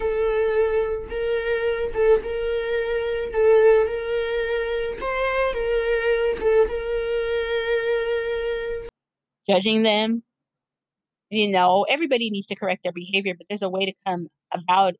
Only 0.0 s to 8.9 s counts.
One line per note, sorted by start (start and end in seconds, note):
0.00 1.09 A4
1.10 1.93 A#4
1.93 2.21 A4
2.23 3.33 A#4
3.33 3.87 A4
3.87 4.98 A#4
5.00 5.53 C5
5.53 6.37 A#4
6.40 6.68 A4
6.68 8.89 A#4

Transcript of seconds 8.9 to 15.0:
judging them. You know, everybody needs to correct their behavior, but there's a way to come about